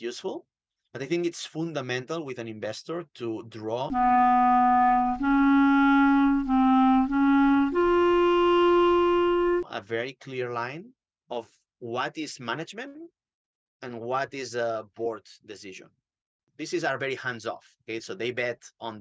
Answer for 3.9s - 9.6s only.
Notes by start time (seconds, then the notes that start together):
3.90 B3
5.19 C#4
6.45 C4
7.07 C#4
7.72 F4